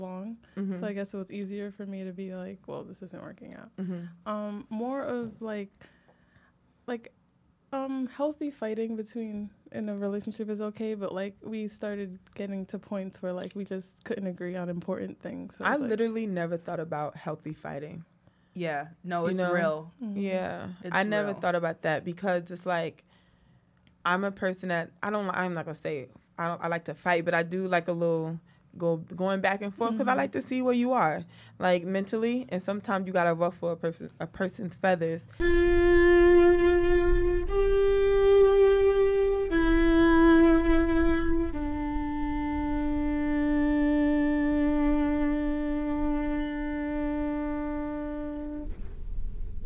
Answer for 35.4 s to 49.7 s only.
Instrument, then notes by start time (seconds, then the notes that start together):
viola
35.40 F4
37.48 G4
39.49 E4
41.52 D4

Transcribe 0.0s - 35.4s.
long. Mm-hmm. So I guess it was easier for me to be like, well, this isn't working out. Mm-hmm. Um, more of like, like, um, healthy fighting between in a relationship is okay, but like we started getting to points where like we just couldn't agree on important things. So I like, literally never thought about healthy fighting. Yeah. No, You it's know, real. mhm. Yeah, It's I never real. thought about that because it's like I'm a person that I don't. I'm not gonna say I don't. I like to fight, but I do like a little go going back and forth because I like to see where you are, like mentally. And sometimes you gotta ruffle a person a person's feathers